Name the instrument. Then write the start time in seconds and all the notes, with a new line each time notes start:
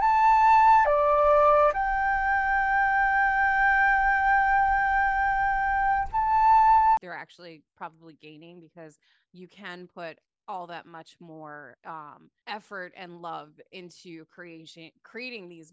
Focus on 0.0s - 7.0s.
flute
0.00 A5
0.85 D5
1.73 G5
6.11 A5